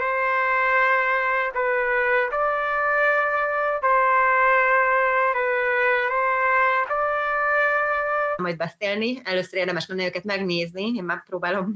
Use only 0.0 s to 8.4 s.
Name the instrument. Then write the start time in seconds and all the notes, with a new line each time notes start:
trumpet
0.00 C5
1.54 B4
2.31 D5
3.82 C5
5.34 B4
6.09 C5
6.89 D5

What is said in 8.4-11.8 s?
majd beszélni. Először érdemes lenne őket megnézni, én már próbálom